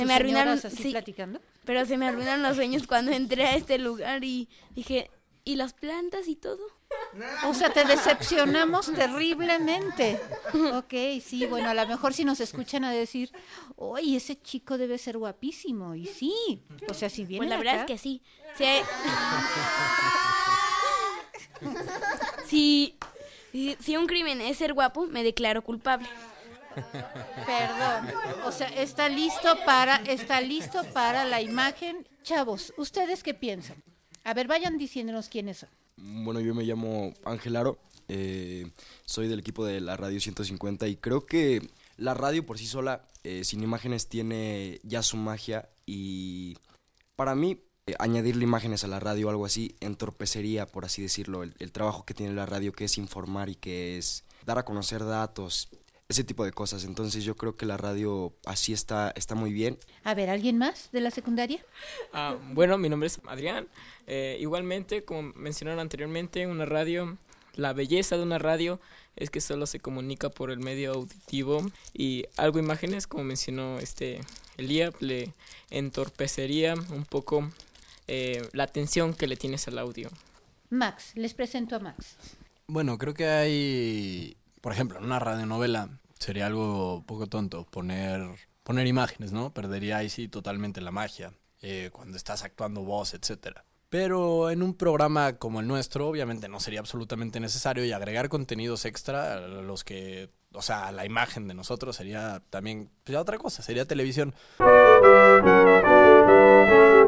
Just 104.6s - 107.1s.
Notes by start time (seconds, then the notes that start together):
104.60 B3 F#4 B4 D5
104.84 A3
105.00 G3 G4 E5
105.41 F#3 C#4 A#4 F#5
105.65 E5
105.83 B3 D4 F#4 D5
106.04 A3
106.25 G3 B4 E5
106.66 A3 C#4 A4
106.90 G4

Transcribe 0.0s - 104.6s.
me arruinaron, así platicando? pero se me arruinaron los sueños cuando entré a este lugar y dije, ¿y las plantas y todo? O sea, te decepcionamos terriblemente. Ok, sí, bueno, a lo mejor si nos escuchan a decir, oye, ese chico debe ser guapísimo. Y sí, o sea, si viene Pues la verdad es que sí. Sí, si, si, si un crimen es ser guapo, me declaro culpable. Perdón. O sea, está listo para, está listo para la imagen. Chavos, ¿ustedes qué piensan? A ver, vayan diciéndonos quiénes son. Bueno, yo me llamo Ángel Aro, eh, soy del equipo de la Radio 150 y creo que la radio por sí sola, eh, sin imágenes, tiene ya su magia y para mí eh, añadirle imágenes a la radio o algo así entorpecería, por así decirlo, el, el trabajo que tiene la radio que es informar y que es dar a conocer datos, ese tipo de cosas. Entonces yo creo que la radio así está, está muy bien. A ver, ¿alguien más de la secundaria? Ah, bueno, mi nombre es Adrián. Eh, igualmente, como mencionaron anteriormente, una radio, la belleza de una radio es que solo se comunica por el medio auditivo y algo imágenes, como mencionó este Elía, le entorpecería un poco eh, la atención que le tienes al audio. Max, les presento a Max. Bueno, creo que hay, por ejemplo, en una radionovela sería algo poco tonto poner, poner imágenes, ¿no? Perdería ahí sí totalmente la magia eh, cuando estás actuando voz, etcétera. Pero en un programa como el nuestro, obviamente no sería absolutamente necesario y agregar contenidos extra a los que, o sea, la imagen de nosotros sería también pues, otra cosa, sería televisión.